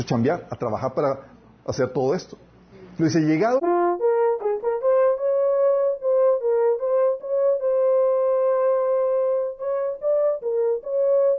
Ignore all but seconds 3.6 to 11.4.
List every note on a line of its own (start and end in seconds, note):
3.61 3.99 F4
3.99 4.39 A#4
4.41 4.61 G#4
4.62 4.81 A#4
4.81 5.17 C5
5.17 5.97 C#5
6.01 6.41 C5
6.41 6.79 A#4
6.79 7.19 C5
7.20 7.60 C#5
7.60 9.58 C5
9.58 9.98 C#5
10.01 10.41 D5
10.42 10.82 A#4
10.83 11.38 C#5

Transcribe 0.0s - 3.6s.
chambear, a trabajar para hacer todo esto. Dice, llegado